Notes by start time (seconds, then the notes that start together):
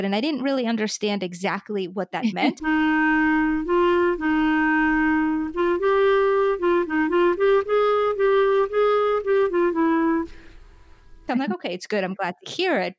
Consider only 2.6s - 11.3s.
2.60 D#4
3.64 F4
4.17 D#4
5.54 F4
5.79 G4
6.58 F4
6.86 D#4
7.08 F4
7.36 G4
7.65 G#4
8.15 G4
8.69 G#4
9.24 G4
9.50 F4
9.72 E4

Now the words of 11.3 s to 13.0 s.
I'm like, okay, it's good. I'm glad to hear it.